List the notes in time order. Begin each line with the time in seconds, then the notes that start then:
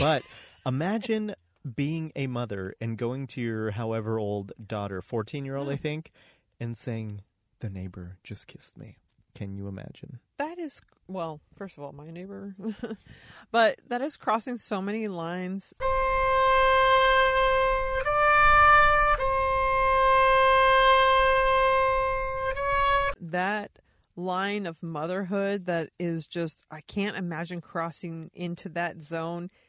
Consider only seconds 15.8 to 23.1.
15.80 C5
18.04 D5
19.18 C5
22.55 C#5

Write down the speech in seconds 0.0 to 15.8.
But imagine being a mother and going to your however old daughter, 14 year old, I think, and saying, The neighbor just kissed me. Can you imagine? That is, well, first of all, my neighbor, but that is crossing so many lines.